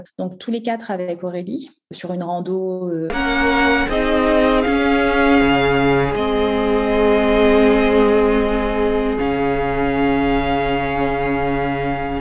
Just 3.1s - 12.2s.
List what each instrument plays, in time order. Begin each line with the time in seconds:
3.10 cello A#3, viola C#4, violin A#4 F#5
3.88 cello C4, viola D#4, violin G#4 D#5
4.62 viola C#4, cello C#4, violin F5
5.41 cello C#3
6.14 cello G#3, viola C4, violin D#5
9.18 cello C#3, viola C#4, violin F5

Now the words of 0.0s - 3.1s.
donc tous les quatre avec Aurélie, sur une rando